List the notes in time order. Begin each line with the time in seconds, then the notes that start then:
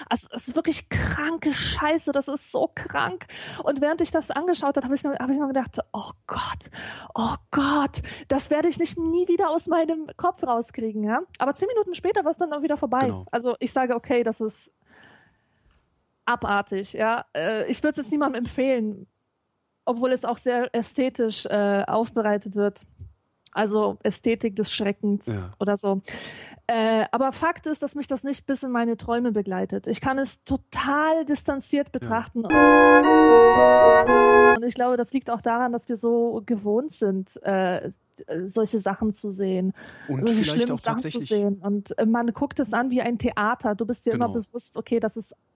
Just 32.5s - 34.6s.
32.50 D4 F4 B4 G#5
33.03 D#4 F#4 A#4 A#5
33.28 A#3
33.54 B3 D#5
33.82 A#3
34.05 B3 F4 G#4 G#5